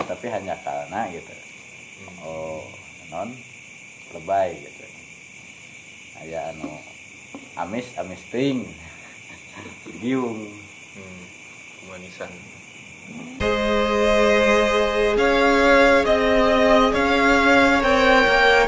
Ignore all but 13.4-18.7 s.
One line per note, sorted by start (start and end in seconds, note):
13.40 15.16 G#3
13.40 17.80 G#4
13.40 15.16 C5
13.40 15.16 D#5
15.16 16.04 C#4
15.16 16.05 C#5
15.16 16.05 F5
16.05 16.93 C4
16.05 16.93 D#5
16.05 16.94 D#5
16.93 17.82 C#4
16.93 18.67 C#5
16.93 17.82 F5
17.80 18.26 C4
17.80 18.67 A#4
17.80 18.67 G5
18.27 18.67 A#3